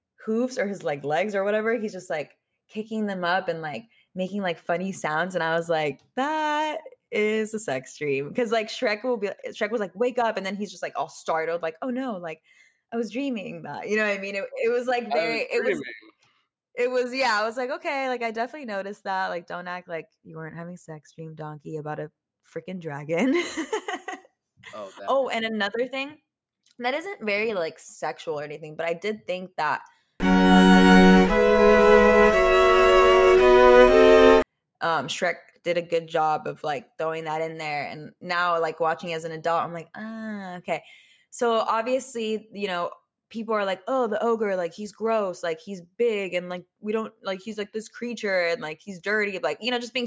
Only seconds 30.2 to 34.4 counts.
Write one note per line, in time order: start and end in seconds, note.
30.20 31.26 F#3
30.20 31.25 C#4
30.20 31.28 A#4
30.20 31.27 F#5
31.27 32.33 G#3
31.27 32.32 G#4
31.27 32.32 B4
31.27 33.39 E5
32.32 33.38 A#3
32.32 34.42 F#4
32.32 33.37 C#5
33.37 33.88 B3
33.37 33.90 B4
33.37 34.42 D#5
33.88 34.40 C4
33.88 34.42 A4